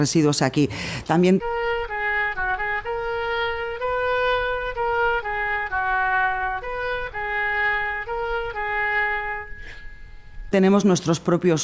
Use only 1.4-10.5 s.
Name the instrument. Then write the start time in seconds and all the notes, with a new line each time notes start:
oboe
1.40 A#4
1.88 G#4
2.36 F#4
2.57 G#4
2.84 A#4
3.80 B4
4.75 A#4
5.22 G#4
5.70 F#4
6.62 B4
7.13 G#4
8.06 A#4
8.54 G#4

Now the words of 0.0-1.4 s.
residuos aquí. También